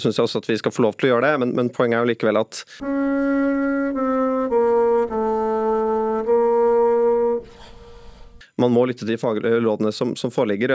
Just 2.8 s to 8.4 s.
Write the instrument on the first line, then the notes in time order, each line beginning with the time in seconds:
bassoon
2.80 C#4
3.93 C4
4.49 A#3
5.09 A3
6.25 A#3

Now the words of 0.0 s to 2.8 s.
syns jeg også at vi skal få lov til å gjøre det. Men, men poenget er jo likevel at